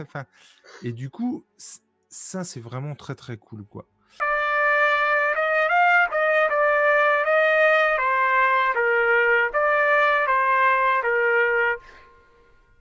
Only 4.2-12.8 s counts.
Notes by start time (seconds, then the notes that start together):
4.20 D5
5.35 D#5
5.68 F5
6.11 D#5
6.49 D5
7.24 D#5
7.98 C5
8.75 A#4
9.53 D5
10.27 C5
11.03 A#4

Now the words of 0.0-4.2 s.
Enfin, et du coup, ça c'est vraiment très très cool quoi.